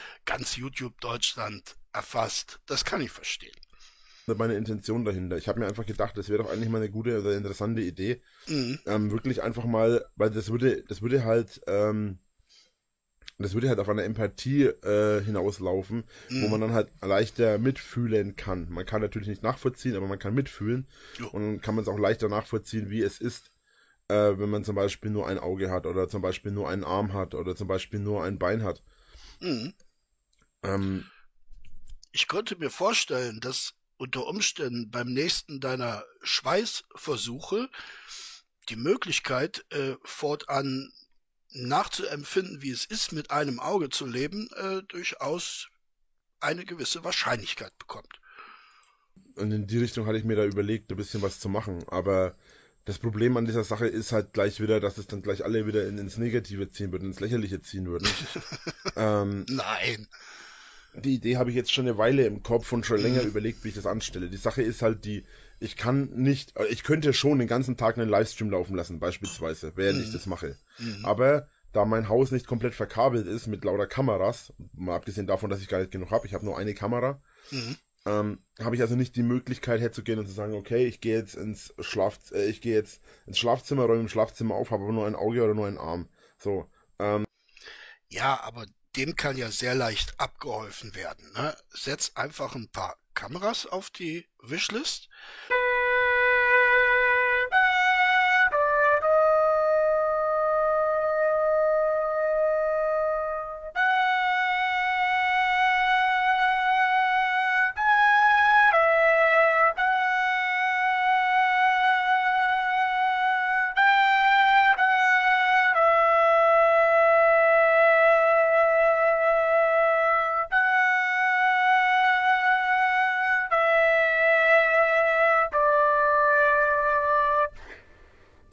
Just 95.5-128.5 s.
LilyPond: \new Staff \with { instrumentName = "trumpet" } { \time 4/4 \tempo 4 = 60 b'2 fis''4 d''8 dis''8~ | dis''1~ | dis''16 fis''2.~ fis''8.~ | fis''16 gis''4 e''4 fis''4.~ fis''16~ |
fis''2~ fis''16 g''4 fis''8.~ | fis''16 e''2.~ e''8.~ | e''4 fis''2. | e''2 d''2 | }